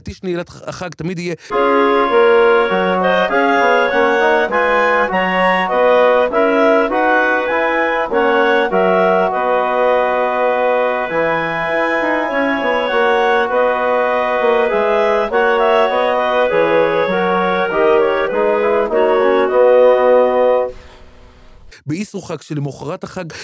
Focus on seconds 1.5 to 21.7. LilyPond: <<
  \new Staff \with { instrumentName = "clarinet" } { \time 4/4 \tempo 4 = 100 cis''2~ cis''8 dis''8 f''4 | fis''4 gis''4 ais''4 dis''4 | e''4 fis''4 gis''4 fis''4 | e''4 dis''2. |
gis''2. fis''4 | dis''2 e''4 fis''8 e''8 | dis''4 cis''2 dis''8 cis''8 | b'4 cis''4 dis''2 | }
  \new Staff \with { instrumentName = "clarinet" } { \time 4/4 gis'4 ais'4. c''8 cis''4~ | cis''4 b'4 cis''4 b'4 | ais'4 b'2 cis''4 | ais'4 b'2.~ |
b'2 cis''2 | b'2. cis''4~ | cis''8 b'4. ais'2 | gis'4 fis'2. | }
  \new Staff \with { instrumentName = "trombone" } { \time 4/4 f'2 fis'4 gis'4 | cis'8 dis'8 f'4 fis'2 | e'4 fis'4 e'4 cis'4 | fis'1 |
e'2. fis'4~ | fis'2 gis'4 fis'4~ | fis'4 gis'4 fis'4 g'4 | dis'8 e'8 dis'8 cis'8 b2 | }
  \new Staff \with { instrumentName = "bassoon" } { \time 4/4 cis'4 ais4 fis4 cis'8 b8 | ais4 gis4 fis4 b4 | cis'4 dis'4 e'4 ais4 | fis4 b2. |
e4 e'8 dis'8 cis'8 b8 ais4 | b4. ais8 gis4 ais4 | b4 e4 fis4 dis4 | gis4 ais4 b2 | }
>>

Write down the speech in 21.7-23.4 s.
באיסור חג שלמחרת החג,